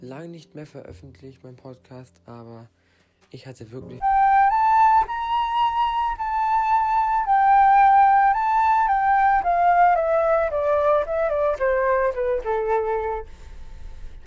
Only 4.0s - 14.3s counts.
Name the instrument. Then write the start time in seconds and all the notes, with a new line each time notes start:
flute
4.00 G5
4.49 A5
5.07 A#5
6.17 A5
7.25 G5
8.33 A5
8.87 G5
9.43 F5
9.95 E5
10.50 D5
11.06 E5
11.29 D5
11.59 C5
12.14 B4
12.44 A4